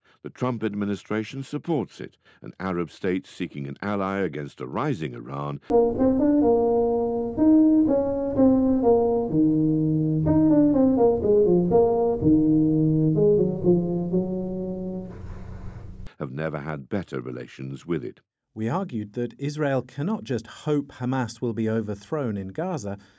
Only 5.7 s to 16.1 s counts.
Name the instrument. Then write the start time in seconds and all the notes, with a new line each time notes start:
tuba
5.70 A#3
5.98 C4
6.19 D4
6.41 A#3
7.37 D#4
7.87 C#4
8.36 C4
8.82 A#3
9.29 D#3
10.26 D#4
10.50 D4
10.73 C4
10.97 A#3
11.22 G#3
11.45 F3
11.70 A#3
12.21 D#3
13.15 G#3
13.37 F#3
13.64 F3
14.11 F#3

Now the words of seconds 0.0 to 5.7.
The Trump administration supports it, and Arab states seeking an ally against a rising Iran